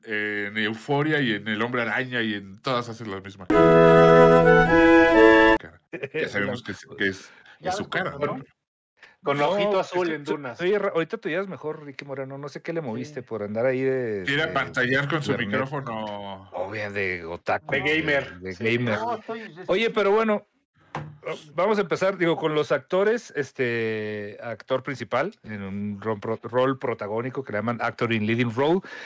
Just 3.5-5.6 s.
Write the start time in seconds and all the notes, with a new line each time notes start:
3.50 E3 B3 G#4 E5
4.42 A4 F#5
4.65 E4 B4 G#5
5.12 A3 C#5 A5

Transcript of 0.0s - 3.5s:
en Euforia y en El Hombre Araña y en todas hacen la misma